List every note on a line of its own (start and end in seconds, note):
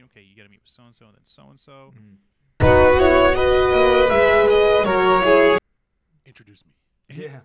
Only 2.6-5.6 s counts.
2.60 3.72 B3
2.60 2.96 D#4
2.60 3.35 F#4
2.60 2.99 B4
2.99 3.33 E4
2.99 3.35 C#5
3.33 4.08 F#4
3.33 4.85 B4
3.33 4.09 D#5
3.73 4.10 A#3
4.09 4.84 G#3
4.09 4.84 G#4
4.09 4.47 E5
4.49 4.84 D#5
4.84 5.58 F#3
4.84 5.20 F#4
4.84 5.22 A#4
4.84 5.58 C#5
5.20 5.57 E4
5.20 5.58 G#4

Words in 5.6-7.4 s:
Introduce me. Yeah.